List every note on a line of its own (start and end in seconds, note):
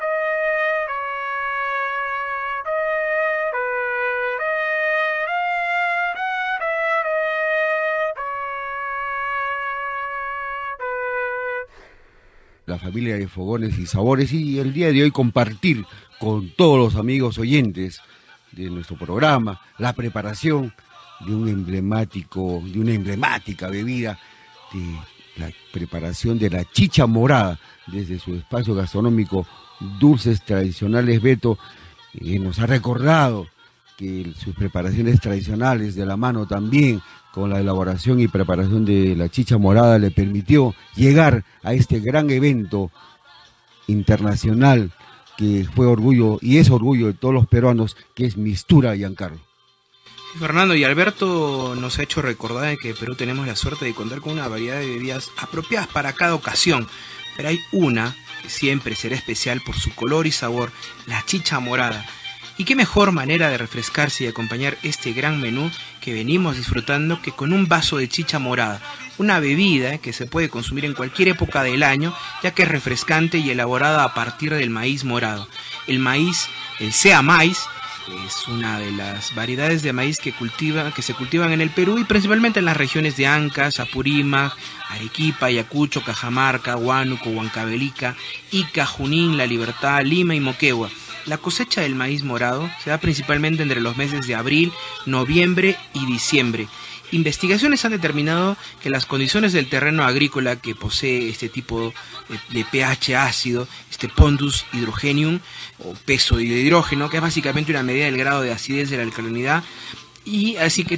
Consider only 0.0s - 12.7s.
0.00 0.87 D#5
0.87 2.64 C#5
2.65 3.52 D#5
3.52 4.38 B4
4.38 5.26 D#5
5.26 6.14 F5
6.15 6.59 F#5
6.60 7.03 E5
7.03 8.14 D#5
8.16 10.79 C#5
10.79 11.67 B4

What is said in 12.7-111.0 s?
la familia de Fogones y Sabores y el día de hoy compartir con todos los amigos oyentes de nuestro programa la preparación de un emblemático, de una emblemática bebida, la preparación de la chicha morada desde su espacio gastronómico Dulces Tradicionales Beto, que nos ha recordado sus preparaciones tradicionales de la mano también con la elaboración y preparación de la chicha morada le permitió llegar a este gran evento internacional que fue orgullo y es orgullo de todos los peruanos que es Mistura Giancarlo. Fernando y Alberto nos ha hecho recordar que en Perú tenemos la suerte de contar con una variedad de bebidas apropiadas para cada ocasión, pero hay una que siempre será especial por su color y sabor, la chicha morada y qué mejor manera de refrescarse y acompañar este gran menú que venimos disfrutando que con un vaso de chicha morada, una bebida que se puede consumir en cualquier época del año, ya que es refrescante y elaborada a partir del maíz morado. El maíz, el sea maíz, es una de las variedades de maíz que, cultiva, que se cultivan en el Perú y principalmente en las regiones de Ancash, Apurímac, Arequipa, Ayacucho, Cajamarca, Huánuco, Huancavelica, Ica, Junín, La Libertad, Lima y Moquegua. La cosecha del maíz morado se da principalmente entre los meses de abril, noviembre y diciembre. Investigaciones han determinado que las condiciones del terreno agrícola que posee este tipo de, pH ácido, este pondus hydrogenium o peso de hidrógeno, que es básicamente una medida del grado de acidez de la alcalinidad, y así que